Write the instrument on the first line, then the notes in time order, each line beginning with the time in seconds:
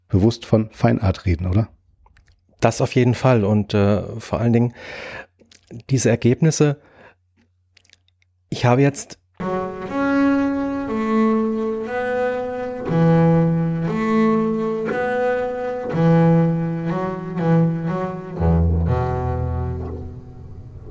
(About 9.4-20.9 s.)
double bass
9.40 F#3
9.88 C#4
10.88 A3
11.86 B3
12.89 E3
13.88 A3
14.91 B3
15.93 E3
16.90 F#3
17.39 E3
17.88 F#3
18.37 E2
18.87 B2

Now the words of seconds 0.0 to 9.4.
bewusst von Feinart reden, oder? Das auf jeden Fall. Und äh, vor allen Dingen diese Ergebnisse. Ich habe jetzt,